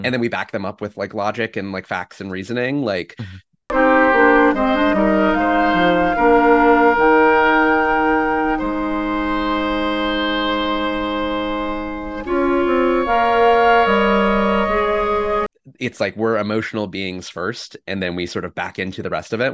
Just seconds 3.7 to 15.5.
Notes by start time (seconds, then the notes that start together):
3.70 C4 D#4 G4 C5
4.12 A#3 D4
4.53 G#3 C4 C5 D#5
4.75 D4
4.92 G3 D#4 A#4
5.33 G#3 F5
5.39 C5
5.73 F3
6.15 A#3 D4 A#4
6.95 D#3 D#4 G5
8.58 G#3 C5 G#5
12.25 C#4 F4 C#5
12.65 C4
13.05 A#3 A#4 F5
13.85 G3 D#5
14.67 G#3 G#4